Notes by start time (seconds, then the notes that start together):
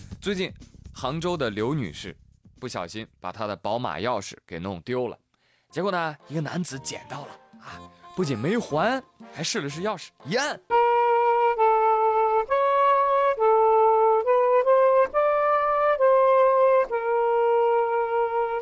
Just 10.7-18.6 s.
10.70 A#4
11.56 A4
12.48 C#5
13.37 A4
14.23 B4
14.63 C5
15.12 D5
15.97 C5
16.89 A#4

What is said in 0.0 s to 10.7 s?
最近，杭州的刘女士。不小心把他的宝马钥匙给弄丢了，结果呢，一个男子捡到了啊，不仅没还，还试了试钥匙，一按